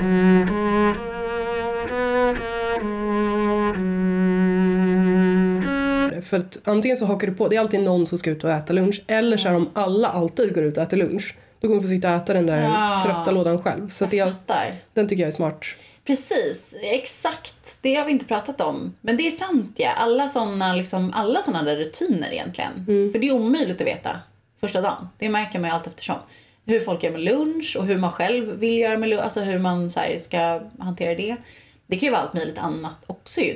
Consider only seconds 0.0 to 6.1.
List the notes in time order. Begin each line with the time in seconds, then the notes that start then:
0.00 F#3
0.48 G#3
0.94 A#3
1.88 B3
2.37 A#3
2.80 G#3
3.74 F#3
5.64 C#4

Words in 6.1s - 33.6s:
det. För att antingen så hakar du på, det är alltid någon som ska ut och äta lunch. Eller så är om alla alltid går ut och äter lunch. Då kommer du få sitta och äta den där Ja. trötta lådan själv. Så Jag det, fattar. den tycker jag är smart. Precis, exakt. Det har vi inte pratat om. Men det är sant ja. Alla sådana liksom, alla såna där rutiner egentligen. För det är omöjligt att veta första dagen. Det märker man ju allt eftersom. Hur folk gör med lunch och hur man själv vill göra med lunch. Alltså hur man så här, ska hantera det. Det kan ju vara allt möjligt annat också ju.